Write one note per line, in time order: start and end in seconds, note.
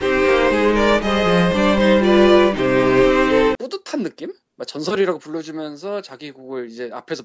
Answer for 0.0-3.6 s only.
0.01 0.24 C4
0.01 1.01 D#4
0.01 0.51 G4
0.01 0.76 C5
0.24 0.50 A#3
0.50 1.01 G#3
0.50 0.74 G#4
0.74 0.99 A#4
0.74 1.01 D5
1.01 1.25 G3
1.01 1.52 G#4
1.01 2.04 C5
1.01 1.52 D#5
1.25 1.50 F3
1.52 2.55 G3
1.52 1.78 D4
1.52 1.77 D5
1.77 2.00 D#4
1.77 2.03 C5
2.00 2.51 F4
2.00 2.55 B4
2.00 2.54 D5
2.52 3.04 C3
2.52 3.53 D#4
2.52 3.29 G4
2.52 3.55 C5
3.04 3.55 C4
3.29 3.55 A4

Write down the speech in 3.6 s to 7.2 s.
뿌듯한 느낌? 막 전설이라고 불러주면서 자기 곡을 이제 앞에서